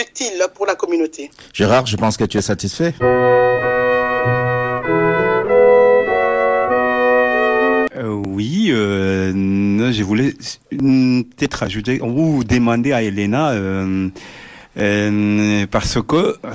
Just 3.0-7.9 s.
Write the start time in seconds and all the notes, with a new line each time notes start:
3.00 B2 B3 F#4 D#5
3.60 B3 F#4 B4
4.24 B2
4.82 E3 E4 G#4 B4
5.15 F#3 A4
5.43 G#3 B3 B4 E5
6.06 A#3 F#4 C#5
6.67 B3 B4 D#5
7.30 A4
7.59 C4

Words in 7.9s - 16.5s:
Euh, oui, euh, je voulais peut-être ajouter ou demander à Elena euh, euh, parce que